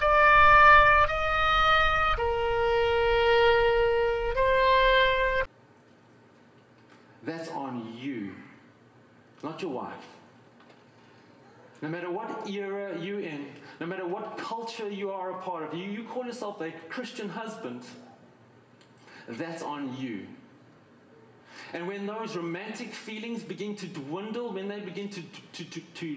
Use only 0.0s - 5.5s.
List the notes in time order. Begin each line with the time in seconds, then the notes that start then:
0.00 D5
1.07 D#5
2.17 A#4
4.34 C5